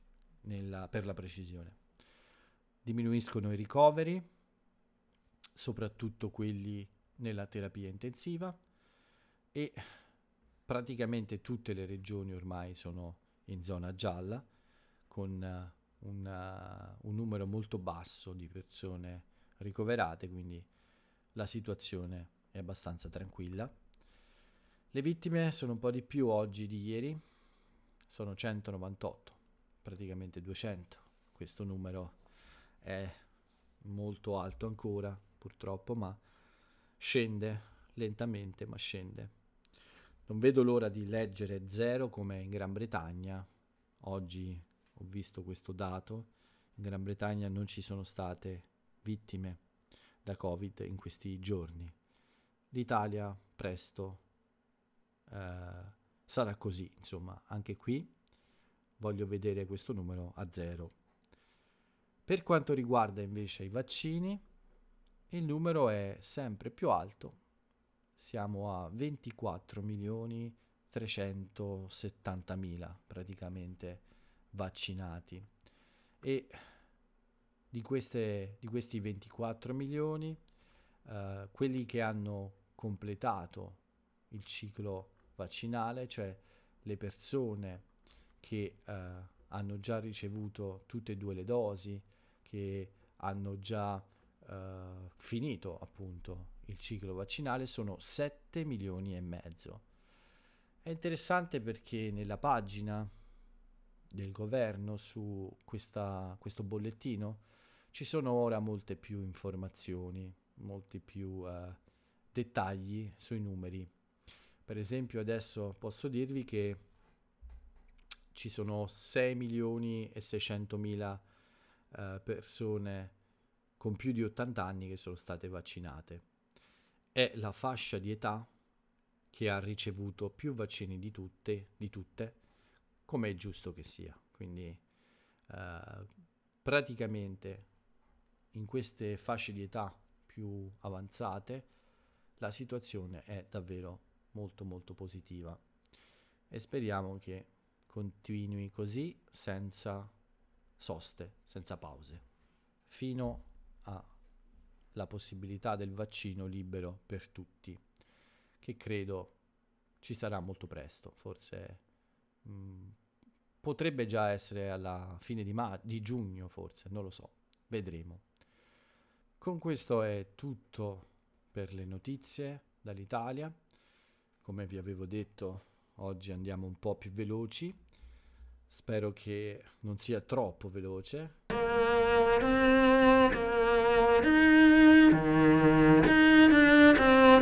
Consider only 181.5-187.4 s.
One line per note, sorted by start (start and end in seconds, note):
181.50 182.41 A#3
182.41 183.32 C4
183.33 184.23 A#3
184.23 185.12 D#4
185.12 186.02 D#3
186.07 186.50 D#4
186.50 186.95 D4
186.98 187.42 C4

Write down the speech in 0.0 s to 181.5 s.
nella, per la precisione. Diminuiscono i ricoveri, soprattutto quelli nella terapia intensiva e praticamente tutte le regioni ormai sono in zona gialla con una, un numero molto basso di persone ricoverate, quindi la situazione è abbastanza tranquilla. Le vittime sono un po' di più oggi di ieri, sono 198, praticamente 200. Questo numero è molto alto ancora, purtroppo, ma scende lentamente, ma scende. Non vedo l'ora di leggere zero come in Gran Bretagna. Oggi ho visto questo dato. In Gran Bretagna non ci sono state vittime da Covid in questi giorni l'Italia presto eh, sarà così, insomma, anche qui voglio vedere questo numero a zero. Per quanto riguarda invece i vaccini, il numero è sempre più alto, siamo a 24 milioni 370 mila praticamente vaccinati e di, queste, di questi 24 milioni uh, quelli che hanno completato il ciclo vaccinale, cioè le persone che uh, hanno già ricevuto tutte e due le dosi, che hanno già uh, finito appunto il ciclo vaccinale, sono 7 milioni e mezzo. È interessante perché nella pagina del governo su questa, questo bollettino ci sono ora molte più informazioni, molti più uh, dettagli sui numeri. Per esempio adesso posso dirvi che ci sono 6 milioni e 600 mila uh, persone con più di 80 anni che sono state vaccinate. È la fascia di età che ha ricevuto più vaccini di tutte, di tutte come è giusto che sia. Quindi uh, praticamente in queste fasce di età più avanzate, la situazione è davvero molto molto positiva. e speriamo che continui così senza soste, senza pause, fino alla possibilità del vaccino libero per tutti, che credo ci sarà molto presto, forse mh, mm, potrebbe già essere alla fine di, ma- di giugno, forse, non lo so, vedremo. Con questo è tutto per le notizie dall'Italia. Come vi avevo detto, oggi andiamo un po' più veloci. Spero che non sia troppo veloce,